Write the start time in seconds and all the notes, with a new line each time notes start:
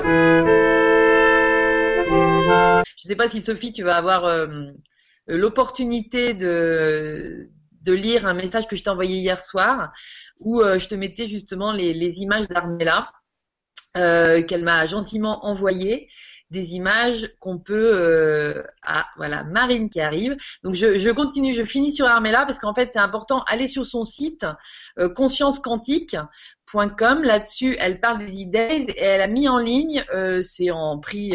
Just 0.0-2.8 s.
0.00 E3 E4 G#4 B4
0.44 A3 A4 C5
1.94 F4
2.05 E3 G4 C5
2.43 F3 A4 F5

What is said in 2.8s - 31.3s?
je sais pas si Sophie, tu vas avoir euh, l'opportunité de, de lire un message que je t'ai envoyé hier soir, où euh, je te mettais justement les, les images d'Armella euh, qu'elle m'a gentiment envoyé des images qu'on peut euh, ah voilà Marine qui arrive. Donc je, je continue je finis sur Armella parce qu'en fait c'est important. Aller sur son site euh, conscience quantique Là-dessus, elle parle des e-days et elle a mis en ligne, euh, c'est en prix